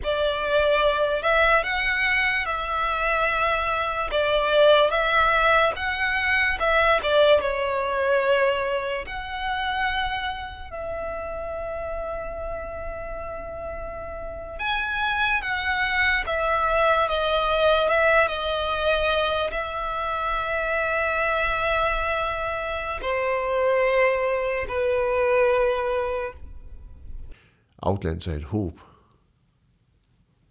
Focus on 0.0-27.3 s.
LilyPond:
\new Staff \with { instrumentName = "violin" } { \time 4/4 \tempo 4 = 73 d''4. e''8 fis''4 e''4~ | e''4 d''4 e''4 fis''4 | e''8 d''8 cis''2 fis''4~ | fis''4 e''2.~ |
e''4.~ e''16 gis''4 fis''4 e''16~ | e''8. dis''4 e''8 dis''4. e''16~ | e''1 | c''2 b'2 | }